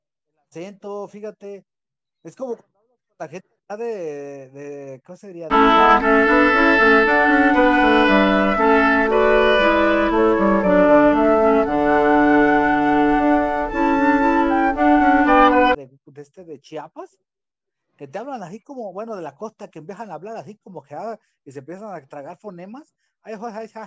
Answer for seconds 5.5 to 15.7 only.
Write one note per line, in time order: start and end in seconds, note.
5.50 5.75 A3
5.50 5.75 C#4
5.50 6.00 E4
5.50 6.00 A4
5.76 6.01 G#3
5.76 6.00 B3
6.00 6.26 A3
6.00 6.26 C#4
6.00 7.54 A4
6.00 7.05 E5
6.26 6.52 B3
6.26 6.51 D4
6.52 6.78 C#4
6.52 6.77 E4
6.77 7.05 A3
6.77 7.03 C#4
7.04 8.56 D4
7.04 7.27 D4
7.04 8.06 F#5
7.27 7.53 C#4
7.54 7.79 B3
7.54 8.57 B4
7.81 8.07 A3
8.06 8.57 G3
8.06 9.08 E5
8.56 9.58 A3
8.56 9.07 C#4
8.56 9.09 A4
9.07 9.58 F#4
9.07 10.11 B4
9.07 10.12 D5
9.58 10.09 G#3
9.58 10.62 E4
10.10 10.36 A3
10.10 15.24 A4
10.10 10.62 C#5
10.38 10.63 G3
10.62 10.87 F#3
10.62 11.39 D4
10.62 11.14 D5
10.87 11.12 D3
11.12 11.63 A3
11.12 11.64 E5
11.39 11.65 C#4
11.64 13.17 D3
11.64 13.72 D4
11.64 13.68 F#5
13.17 13.69 D4
13.68 14.74 C#4
13.68 13.97 E4
13.68 14.45 A5
13.97 14.20 D4
14.20 14.71 E4
14.49 14.74 G5
14.73 15.75 D4
14.73 14.99 D4
14.73 15.26 F#5
14.99 15.24 C#4
15.24 15.75 B3
15.24 15.51 D5
15.24 15.49 G5
15.49 15.75 B4
15.49 15.75 F#5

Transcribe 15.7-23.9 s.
De, de este, de Chiapas que te hablan así como, bueno, de la costa, que empiezan a hablar así como que ah, y se empiezan a tragar fonemas.